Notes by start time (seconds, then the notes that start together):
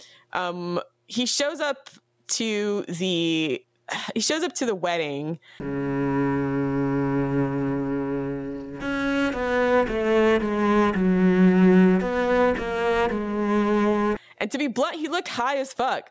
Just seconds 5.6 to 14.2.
5.60 C#3
8.80 C#4
9.33 B3
9.88 A3
10.40 G#3
10.94 F#3
12.00 B3
12.57 A#3
13.10 G#3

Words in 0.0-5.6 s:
um, he shows up to the he shows up to the wedding.